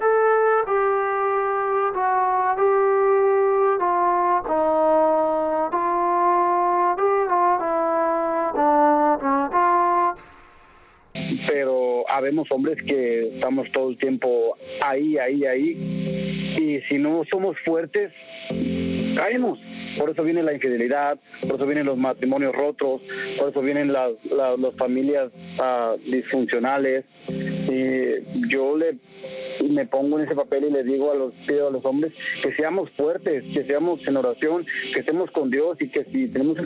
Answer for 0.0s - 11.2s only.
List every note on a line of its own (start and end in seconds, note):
0.00 0.63 A4
0.66 1.92 G4
1.93 2.57 F#4
2.57 3.79 G4
3.79 4.42 F4
4.48 5.71 D#4
5.71 6.97 F4
6.97 7.28 G4
7.28 7.59 F4
7.59 8.54 E4
8.55 9.18 D4
9.19 9.51 C#4
9.52 10.15 F4